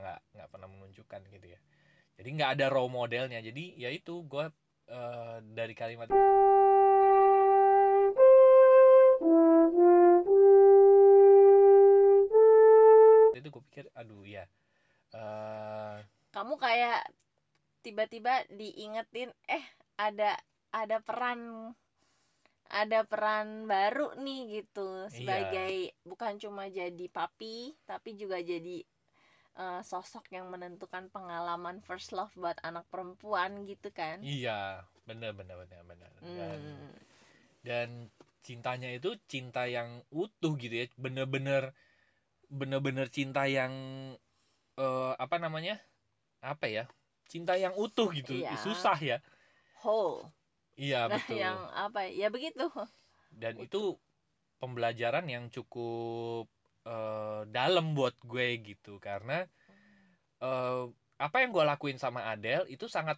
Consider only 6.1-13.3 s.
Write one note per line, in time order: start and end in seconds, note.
6.10 8.15 G4
8.16 9.19 C5
9.21 9.72 E4
9.72 10.24 F4
10.26 12.30 G4
12.30 13.33 A4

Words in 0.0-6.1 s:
nggak nggak pernah menunjukkan gitu ya jadi nggak ada role modelnya. Jadi ya itu gue eh, dari kalimat